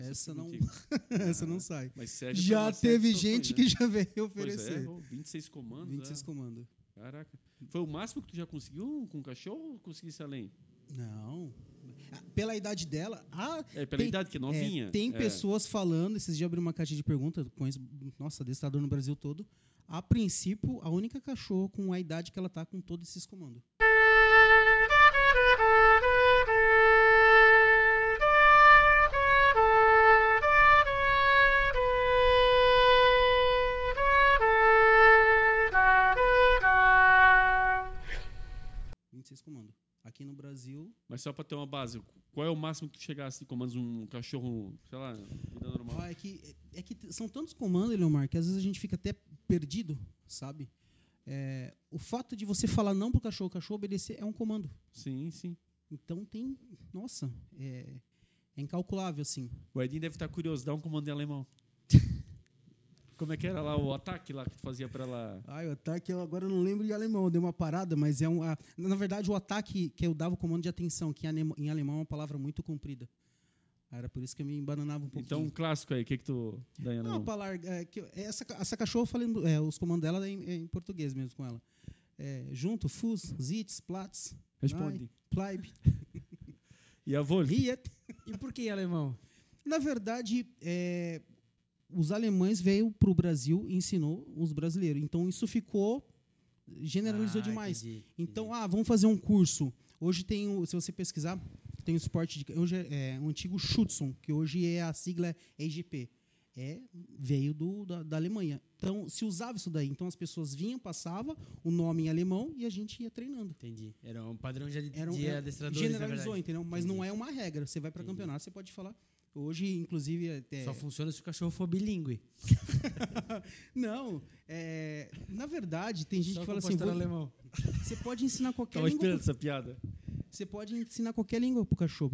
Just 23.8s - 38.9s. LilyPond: \new Staff \with { instrumentName = "oboe" } { \time 4/4 \tempo 4 = 136 a'2~ a'8 d''8 cis''8 b'8 | a'4 b'4 a'2~ | a'2 d''2 | cis''4 a'2 d''4 |
cis''2 b'2~ | b'2. cis''4 | a'2. fis'4 | b'4 fis'2. | }